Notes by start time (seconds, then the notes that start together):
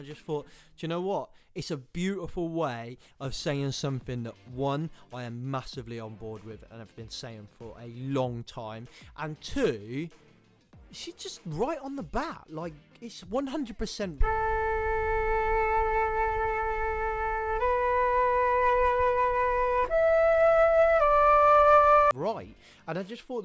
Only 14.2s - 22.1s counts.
14.22 A4
17.60 B4
19.89 E5
20.99 D5